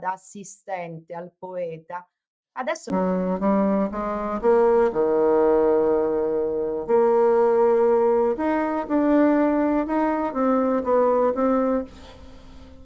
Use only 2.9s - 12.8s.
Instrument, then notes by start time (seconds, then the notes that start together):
bassoon
2.90 F#3
3.40 G3
3.91 G#3
4.41 A#3
4.92 D#3
6.86 A#3
8.37 D#4
8.88 D4
9.86 D#4
10.33 C4
10.83 B3
11.34 C4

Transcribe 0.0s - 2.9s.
da assistente al poeta, adesso